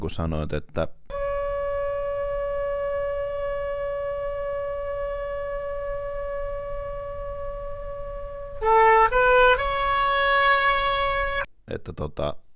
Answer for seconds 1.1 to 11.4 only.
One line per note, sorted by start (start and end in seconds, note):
1.10 8.60 C#5
8.61 9.08 A4
9.11 9.57 B4
9.57 11.45 C#5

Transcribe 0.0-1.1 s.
kun sanoit, että,